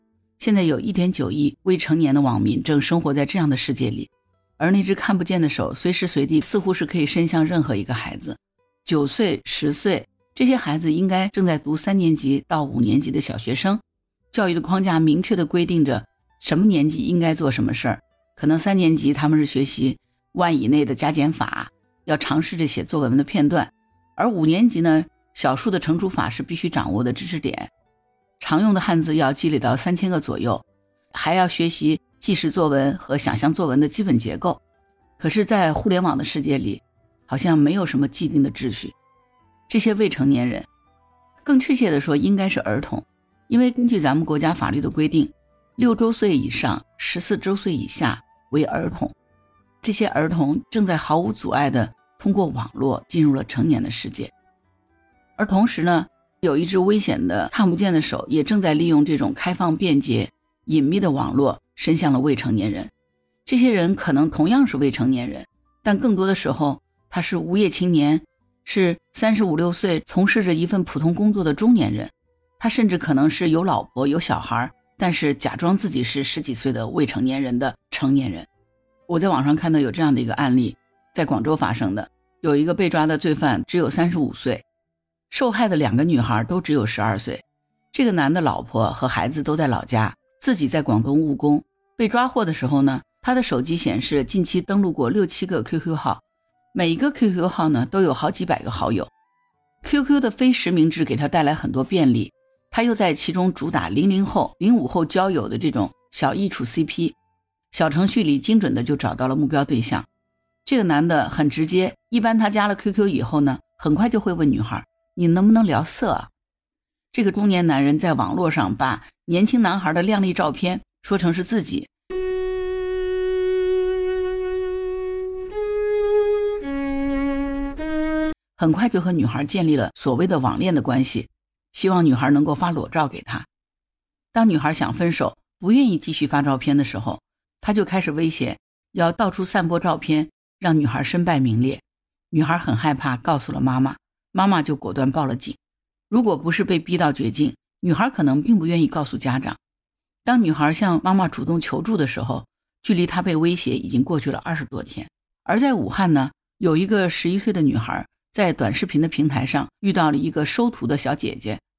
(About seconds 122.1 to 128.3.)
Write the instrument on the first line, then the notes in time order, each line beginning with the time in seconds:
viola
122.10 F#4
125.51 G#4
126.61 C#4
127.78 D#4